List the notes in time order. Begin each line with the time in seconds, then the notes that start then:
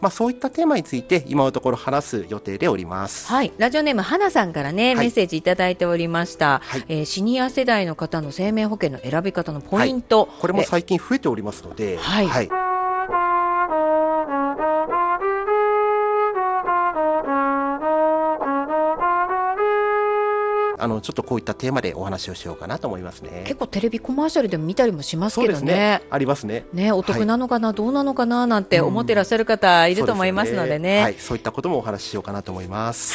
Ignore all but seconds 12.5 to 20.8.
12.50 F#4
13.11 F4
13.68 D#4
14.27 C#4
14.58 D#4
14.90 F4
15.20 G4
15.46 G#4
16.34 F#4
16.66 F4
16.94 D#4
17.24 C#4
17.80 D#4
18.44 C#4
18.67 D#4
19.00 F4
19.28 F#4
19.57 G#4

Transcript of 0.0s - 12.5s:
まあ、そういったテーマについて今のところ話す予定でおります。はい、ラジオネーム花さんからね、はい。メッセージいただいておりました、はい。えーシニア世代の方の生命保険の選び方のポイント、これもえ最近増えておりますので、はい。